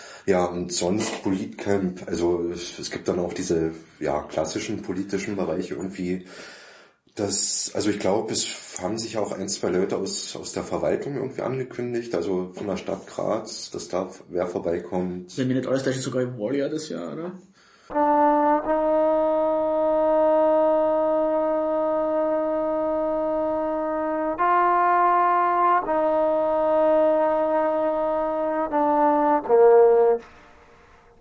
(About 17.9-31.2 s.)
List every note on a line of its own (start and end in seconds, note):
17.90 18.62 D4
18.65 24.38 D#4
24.38 25.82 F4
25.85 28.70 D#4
28.70 29.42 D4
29.47 30.19 A#3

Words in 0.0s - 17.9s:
ja, und sonst Politcamp, also es, es gibt dann auch diese ja, klassischen politischen Bereiche irgendwie. Das, also ich glaube, es haben sich auch ein, zwei Leute aus, aus der Verwaltung irgendwie angekündigt, also von der Stadt Graz, dass da wer vorbeikommt. wenn mir nicht alles täuscht, sogar im Warrior das Jahr, oder?